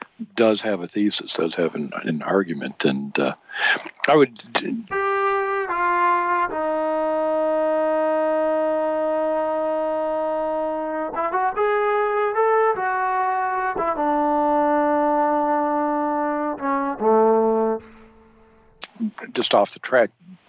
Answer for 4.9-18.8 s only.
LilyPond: \new Staff \with { instrumentName = "trombone" } { \time 4/4 \tempo 4 = 149 g'2 f'2 | dis'1~ | dis'1~ | dis'2.~ dis'8 e'8 |
fis'8 gis'2 a'4 fis'8~ | fis'2 e'8 d'4.~ | d'1~ | d'4 cis'4 a2 | }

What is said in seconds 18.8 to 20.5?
just off the track